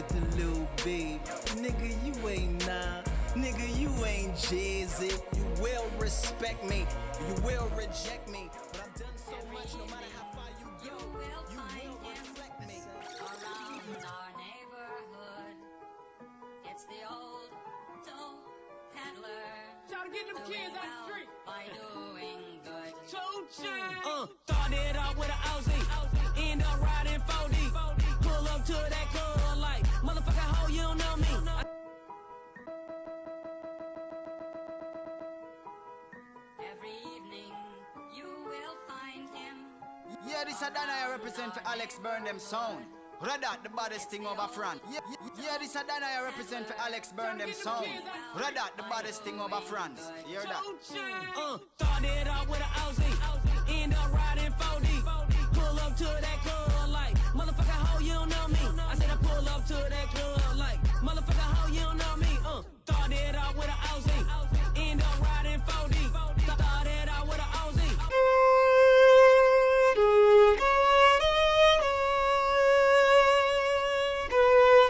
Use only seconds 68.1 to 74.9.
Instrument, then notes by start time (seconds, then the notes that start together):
violin
68.10 C5
69.95 G#4
70.59 C#5
71.20 D#5
71.81 C#5
74.30 B4